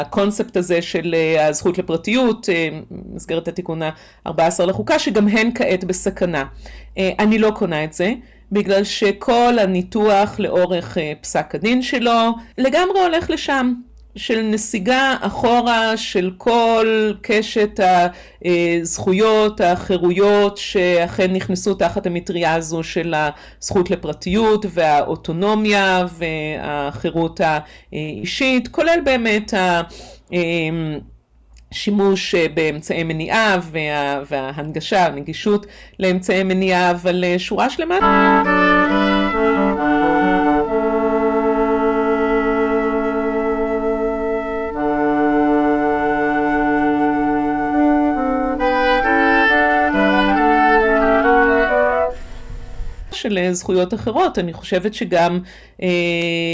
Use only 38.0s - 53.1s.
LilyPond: <<
  \new Staff \with { instrumentName = "flute" } { \time 4/4 \tempo 4 = 136 a'4 d''4 e''2 | fis''2 e''2~ | e''1~ | e''2.~ e''16 fis''8.~ |
fis''1~ | fis''1 | g''2 fis''4 e''8 fis''16 g''16 | fis''4 e''4 fis''8 e''8 d''8 e''8 | }
  \new Staff \with { instrumentName = "oboe" } { \time 4/4 e'4 a'4 b'4 a'4~ | a'1~ | a'1~ | a'1~ |
a'1~ | a'1 | b'4 a'2 b'4 | a'4. g'8 fis'2 | }
  \new Staff \with { instrumentName = "clarinet" } { \time 4/4 cis'4 d'2 cis'4 | d'2 cis'2~ | cis'1~ | cis'2.~ cis'16 d'8.~ |
d'1~ | d'1~ | d'4 e'4 d'2~ | d'4 cis'2 b4 | }
  \new Staff \with { instrumentName = "bassoon" } { \time 4/4 g4 fis4 g4 a8 g8 | d8 e8 fis8 d8 a2~ | a1~ | a2.~ a16 d8.~ |
d1~ | d2 d'4 c'4 | b4 cis'4 d'4 g4 | a2 ais4 b4 | }
>>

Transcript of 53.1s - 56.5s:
של אה, זכויות אחרות. אני חושבת שגם אה,